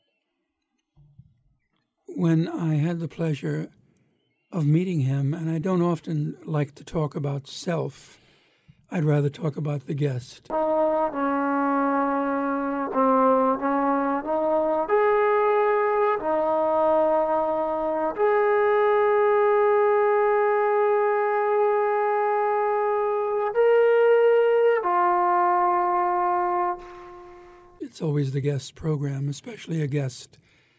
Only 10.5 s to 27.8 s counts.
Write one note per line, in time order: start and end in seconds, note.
10.50 11.11 D#4
11.11 12.91 C#4
12.93 13.58 C4
13.58 14.24 C#4
14.24 14.88 D#4
14.88 16.19 G#4
16.19 18.15 D#4
18.15 23.53 G#4
23.53 24.82 A#4
24.82 26.78 F4